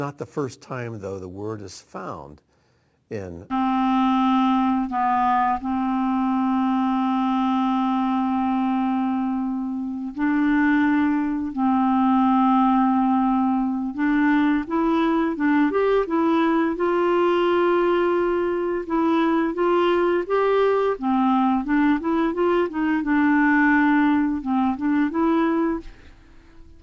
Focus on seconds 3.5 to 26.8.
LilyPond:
\new Staff \with { instrumentName = "clarinet" } { \time 4/4 \tempo 4 = 86 c'2 b4 c'4~ | c'1~ | c'4. d'2 c'8~ | c'2. d'4 |
e'4 d'8 g'8 e'4 f'4~ | f'2 e'4 f'4 | g'4 c'4 d'8 e'8 f'8 dis'8 | d'2 c'8 d'8 e'4 | }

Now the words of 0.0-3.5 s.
not the first time, though, the word is found in